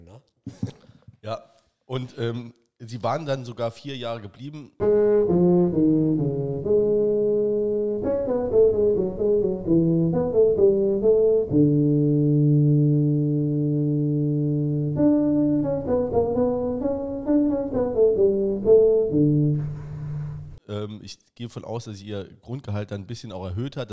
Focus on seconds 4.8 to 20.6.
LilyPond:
\new Staff \with { instrumentName = "tuba" } { \time 4/4 \tempo 4 = 130 gis4 f4 dis4 cis4 | gis2. cis'8 b8 | a8 gis8 fis8 gis8 fis8 e4 b8 | a8 g4 a4 d4.~ |
d1~ | d2 d'4. cis'8 | b8 ais8 b4 cis'4 d'8 cis'8 | b8 a8 g4 a4 d4 | }